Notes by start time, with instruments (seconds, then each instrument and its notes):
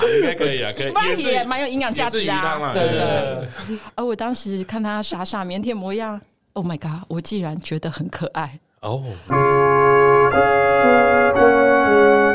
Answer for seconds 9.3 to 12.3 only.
9.30 tuba C#3, trombone F4, horn G#4, trumpet C#5
10.31 tuba C#4, trombone G#4, horn C#5, trumpet F5
10.82 tuba B3
11.34 tuba A#3, trombone C#4, trumpet F#5
11.84 tuba G#3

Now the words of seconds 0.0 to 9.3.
应该可以啊，可以。布拉提也蛮有营养价值的啊，对对。而我当时看他傻傻腼腆模样，Oh my god！我竟然觉得很可爱哦。